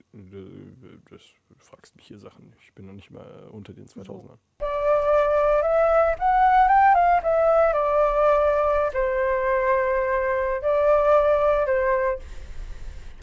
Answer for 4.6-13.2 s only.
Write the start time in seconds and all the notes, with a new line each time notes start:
4.60 D5
5.62 E5
6.19 F#5
6.68 G5
6.94 F5
7.22 E5
7.73 D5
8.93 C5
10.62 D5
11.66 C5